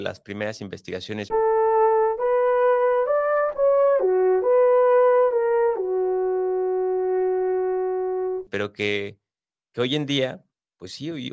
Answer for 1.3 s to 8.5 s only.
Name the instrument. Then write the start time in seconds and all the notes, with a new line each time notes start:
horn
1.30 A4
2.18 B4
3.06 D5
3.55 C#5
3.99 F#4
4.42 B4
5.31 A#4
5.75 F#4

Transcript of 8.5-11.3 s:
pero que que hoy en día, pues sí, hoy,